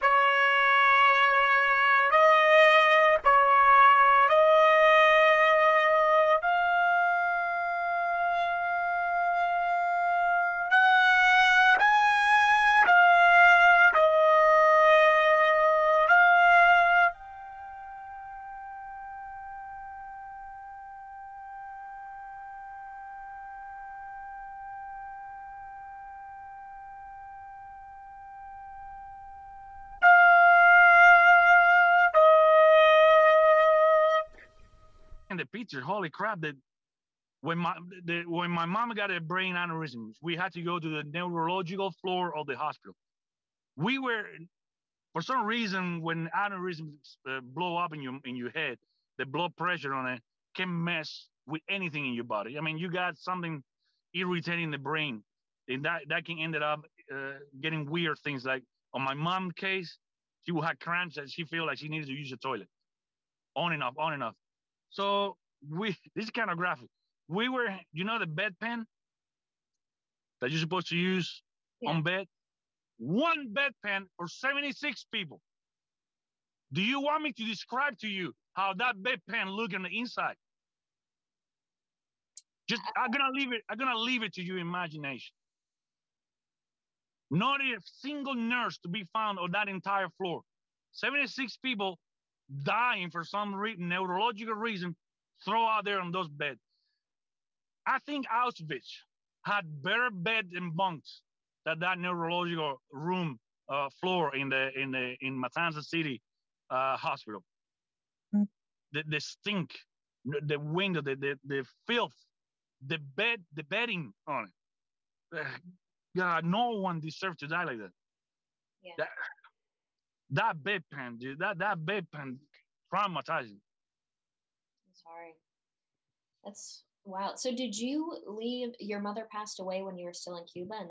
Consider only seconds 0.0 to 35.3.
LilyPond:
\new Staff \with { instrumentName = "trumpet" } { \time 4/4 \tempo 4 = 56 cis''2 dis''4 cis''4 | dis''2 f''2~ | f''2 fis''4 gis''4 | f''4 dis''2 f''4 |
g''1~ | g''1~ | g''1 | f''2 dis''2 | }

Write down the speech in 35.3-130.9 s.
in the picture, holy crap! That when my the, when my mom got a brain aneurysm, we had to go to the neurological floor of the hospital we were for some reason when aneurysms uh, blow up in your in your head the blood pressure on it can mess with anything in your body. I mean you got something irritating the brain and that that can end up uh, getting weird things like on my mom's case she would have cramps that she feel like she needed to use the toilet. On and off on and off. So we this is kind of graphic. We were you know the bedpan that you're supposed to use yeah. on bed one bedpan for 76 people. Do you want me to describe to you how that bedpan look on the inside? Just I'm gonna leave it. I'm gonna leave it to your imagination. Not a single nurse to be found on that entire floor. 76 people dying for some re- neurological reason, throw out there on those beds. I think Auschwitz had better beds and bunks that that neurological room uh, floor in the in the in Matanzas City uh, hospital. Mm. The, the stink, the window, the, the the filth, the bed, the bedding on it. Uh, God, no one deserves to die like that. Yeah. That, that bedpan, dude, that that bedpan traumatizing. I'm sorry. That's Wow. So did you leave? Your mother passed away when you were still in Cuba, and